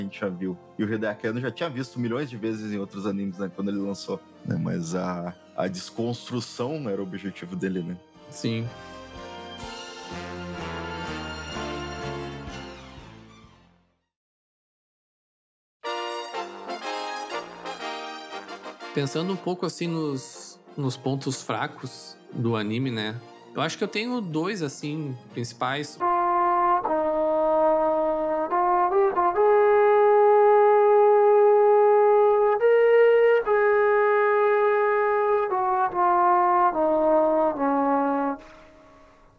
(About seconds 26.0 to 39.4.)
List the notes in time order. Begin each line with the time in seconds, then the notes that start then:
26.00 F4
26.87 D#4
28.50 F4
28.90 G4
29.15 F4
29.34 G#4
32.59 A#4
33.45 G#4
35.49 F#4
35.91 F4
36.73 D#4
37.55 C#4